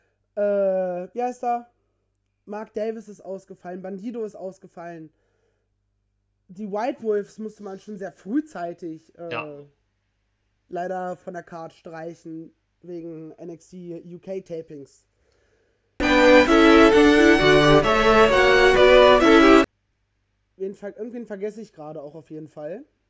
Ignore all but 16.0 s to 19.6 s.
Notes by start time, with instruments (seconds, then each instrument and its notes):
16.00 cello B3, viola D4, violin B4 G5
16.46 cello C#4, viola E4, violin A4 E5
16.91 cello D4, viola D4, violin F#5
17.18 viola E4
17.38 cello D3, viola F#4, violin D5
17.60 viola G4
17.82 cello A3, viola A4, violin C#5 E5
18.29 cello A#3, viola F#4, violin F#5
18.72 cello B3, violin B4 D5
19.20 cello C#4, viola E4, violin A4 E5
19.41 violin G4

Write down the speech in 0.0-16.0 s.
Äh, wie heißt er? Mark Davis ist ausgefallen. Bandido ist ausgefallen. Die White Wolves musste man schon sehr frühzeitig äh, Ja. Leider von der Card streichen wegen NXT UK Tapings.